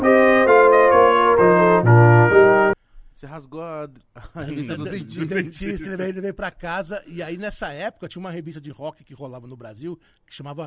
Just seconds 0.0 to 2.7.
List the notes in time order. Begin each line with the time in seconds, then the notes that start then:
0.00 C4 G4 C5 D#5
0.46 A3 F4 F5
0.71 D#5
0.90 A#3 C#5
1.15 A#4
1.37 F3 D#4 C5
1.58 A4
1.82 A#2 D4 F4 A#4
2.29 G3 D#4 G4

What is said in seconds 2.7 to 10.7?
Você rasgou a, a revista do do dentista. dentista, levei, levei pra casa. E aí, nessa época, tinha uma revista de rock que rolava no Brasil, que chamava